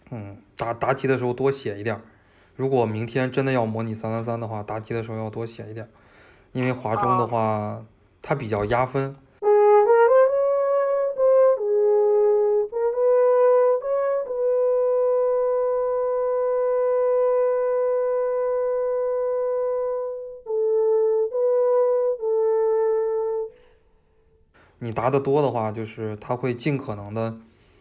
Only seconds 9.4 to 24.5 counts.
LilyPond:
\new Staff \with { instrumentName = "horn" } { \time 4/4 \tempo 4 = 136 gis'4 ais'8 c''8 cis''2 | c''4 gis'2~ gis'8 ais'8 | b'2 cis''4 b'4~ | b'1~ |
b'1~ | b'1~ | b'4 a'2 b'4~ | b'4 a'2. | }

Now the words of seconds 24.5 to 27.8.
你答的多的话，就是他会尽可能的，